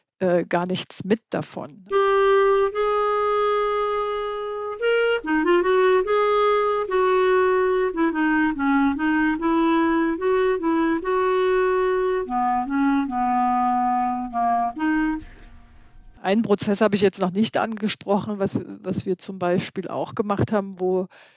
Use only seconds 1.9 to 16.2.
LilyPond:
\new Staff \with { instrumentName = "clarinet" } { \time 4/4 \tempo 4 = 145 g'2 gis'2~ | gis'2. ais'4 | dis'8 f'8 fis'4 gis'2 | fis'2~ fis'8 e'8 dis'4 |
cis'4 dis'4 e'2 | fis'4 e'4 fis'2~ | fis'4 b4 cis'4 b4~ | b2 ais4 dis'4 | }